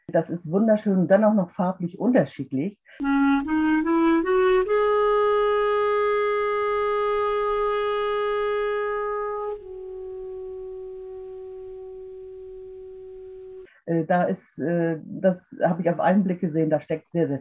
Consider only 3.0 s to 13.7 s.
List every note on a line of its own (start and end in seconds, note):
3.00 3.41 C#4
3.44 3.82 D#4
3.82 4.22 E4
4.22 4.63 F#4
4.65 9.57 G#4
9.57 13.66 F#4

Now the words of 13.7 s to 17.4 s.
Äh, da ist, äh, das habe ich auf einen Blick gesehen, da steckt sehr, sehr